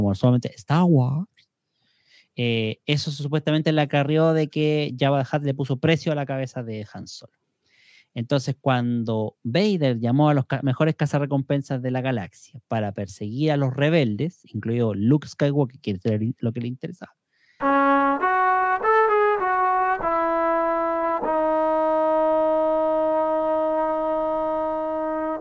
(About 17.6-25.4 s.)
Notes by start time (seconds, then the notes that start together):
17.61 C#4
18.20 F#4
18.83 A4
19.08 G#4
19.39 F#4
20.02 E4
21.24 D#4